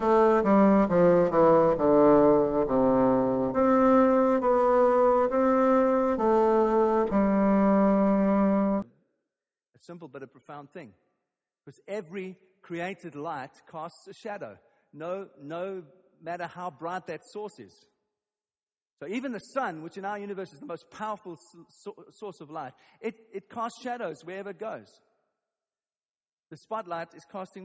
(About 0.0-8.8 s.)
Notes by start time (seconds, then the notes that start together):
0.00 A3
0.43 G3
0.88 F3
1.30 E3
1.77 D3
2.66 C3
3.53 C4
4.40 B3
5.29 C4
6.17 A3
7.10 G3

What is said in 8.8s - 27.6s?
a simple but a profound thing. Because every created light casts a shadow. No, no matter how bright that source is. So even the sun, which in our universe is the most powerful source of light, it, it casts shadows wherever it goes. The spotlight is casting